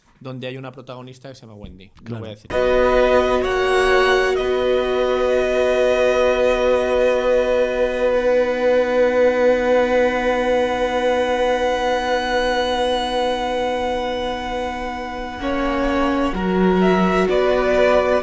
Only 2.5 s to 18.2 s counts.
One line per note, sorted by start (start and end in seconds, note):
2.50 3.44 B3
2.50 8.14 F#4
2.50 3.41 B4
2.50 3.44 D#5
3.41 4.38 A#3
3.41 4.35 C#5
3.41 4.35 F#5
4.35 15.38 B3
4.35 15.40 B4
4.35 8.10 D#5
8.13 15.39 D#4
8.13 16.80 F#5
15.38 16.32 A#3
15.38 16.33 C#4
15.38 16.34 C#5
16.33 17.27 F#3
16.33 18.22 F#4
16.33 17.28 A#4
16.80 17.27 E5
17.29 18.22 B3
17.29 18.22 B4
17.29 18.22 D5